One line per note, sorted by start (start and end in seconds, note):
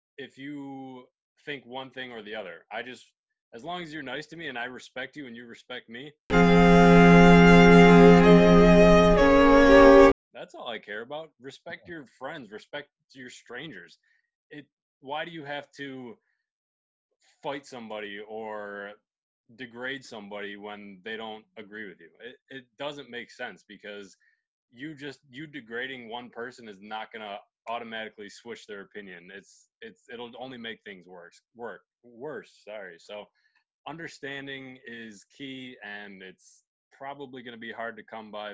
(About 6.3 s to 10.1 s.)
6.30 9.17 F3
6.30 9.16 C4
6.30 9.63 G#4
6.30 8.22 F5
8.23 9.17 D#5
9.17 10.12 A#3
9.17 10.12 C#4
9.17 10.12 C#5
9.66 10.12 G4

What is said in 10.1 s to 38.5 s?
that's all I care about. Respect your friends, respect your strangers. It, why do you have to fight somebody or degrade somebody when they don't agree with you. It, it doesn't make sense because you just you degrading one person is not going to automatically switch their opinion. It's it's it'll only make things worse. Work worse. Sorry. So understanding is key, and it's probably going to be hard to come by.